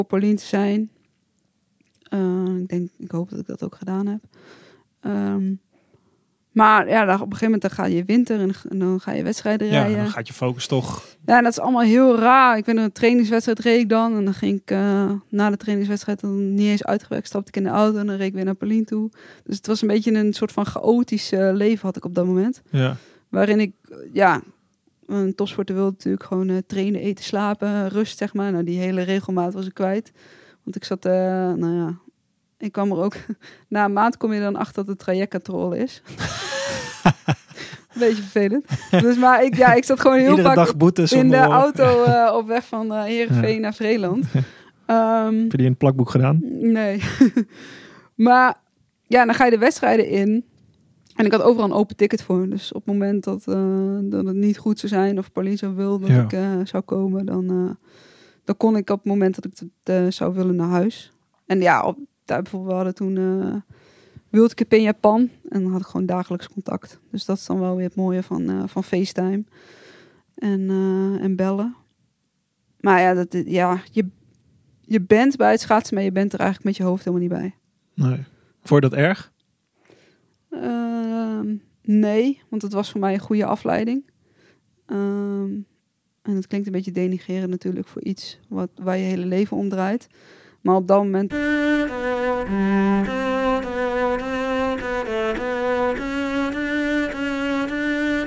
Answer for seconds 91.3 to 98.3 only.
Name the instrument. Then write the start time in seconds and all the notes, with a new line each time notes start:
cello
91.30 D4
91.88 B3
92.47 G3
93.06 C4
93.63 B3
94.19 C4
94.81 B3
95.05 A3
95.37 B3
95.98 C#4
96.53 D4
97.12 C#4
97.68 D4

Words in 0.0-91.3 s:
Pauline te zijn. Ik denk, ik hoop dat ik dat ook gedaan heb. Maar ja, dan op een gegeven moment dan ga je winter en, en dan ga je wedstrijden ja, rijden. dan gaat je focus toch... Ja, en dat is allemaal heel raar. Ik ben een trainingswedstrijd reed ik dan. En dan ging ik eh, na de trainingswedstrijd dan niet eens uitgewerkt. Stapte ik in de auto en dan reed ik weer naar Pauline toe. Dus het was een beetje een soort van chaotisch leven had ik op dat moment. Ja, Waarin ik, ja, een topsporter wilde natuurlijk gewoon eh, trainen, eten, slapen, rust zeg maar. Nou, die hele regelmaat was ik kwijt. Want ik zat, eh, nou ja, ik kwam er ook... Na een maand kom je dan achter dat het trajectcontrole is. Beetje vervelend. Dus maar ik, ja, ik zat gewoon heel Iedere vaak in de auto eh, op weg van eh Heerenveen naar Vreeland. Ehm, Heb je die in het plakboek gedaan? nee. maar ja, dan ga je de wedstrijden in. En ik had overal een open ticket voor. Dus op het moment dat, eh, dat het niet goed zou zijn... of Pauline zou willen dat Ja. ik eh, zou komen... Dan, eh, dan kon ik op het moment dat ik het eh, zou willen naar huis. En ja, op, daar bijvoorbeeld, we hadden toen... World Cup in Japan. En dan had ik gewoon dagelijks contact. Dus dat is dan wel weer het mooie van, eh, van FaceTime. En, eh, en bellen. Maar ja, dat, ja je, je bent bij het schaatsen, maar je bent er eigenlijk met je hoofd helemaal niet bij. Nee. Vond je dat erg? Ehm, nee, want het was voor mij een goede afleiding. Ehm, en het klinkt een beetje denigrerend natuurlijk voor iets wat, waar je hele leven om draait. Maar op dat moment